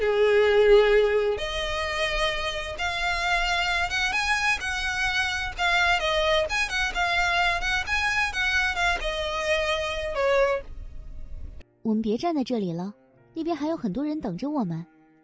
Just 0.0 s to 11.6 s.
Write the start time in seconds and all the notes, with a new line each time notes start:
0.00 G#4
1.37 D#5
2.78 F5
3.90 F#5
4.12 G#5
4.60 F#5
5.58 F5
5.99 D#5
6.49 G#5
6.69 F#5
6.94 F5
7.60 F#5
7.86 G#5
8.32 F#5
8.75 F5
9.00 D#5
10.15 C#5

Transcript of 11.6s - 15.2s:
我们别站在这里了，那边还有很多人等着我们。”